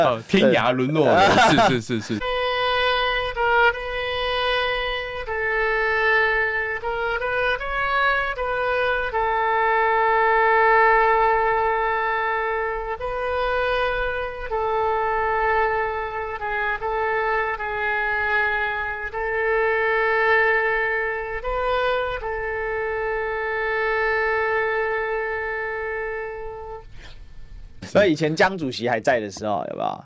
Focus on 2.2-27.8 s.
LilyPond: \new Staff \with { instrumentName = "oboe" } { \time 4/4 \tempo 4 = 78 b'4. ais'8 b'2 | a'2 ais'8 b'8 cis''4 | b'4 a'2.~ | a'2 b'2 |
a'2~ a'8 gis'8 a'4 | gis'2 a'2~ | a'4 b'4 a'2~ | a'1 | }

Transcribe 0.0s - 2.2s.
天涯沦落是是是是。